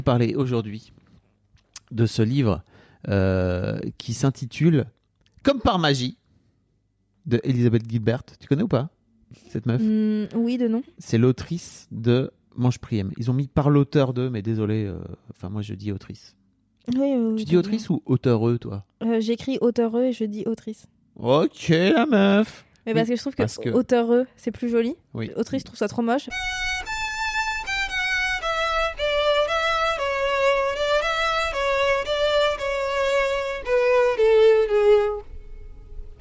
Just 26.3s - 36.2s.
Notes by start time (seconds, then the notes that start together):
26.30 F#5
26.85 A5
27.66 G5
27.88 F#5
28.41 E5
28.98 D5
29.48 E5
29.98 C#5
30.75 D5
31.01 E5
31.52 C#5
32.05 D5
32.58 C#5
33.65 B4
34.17 A4
34.68 G#4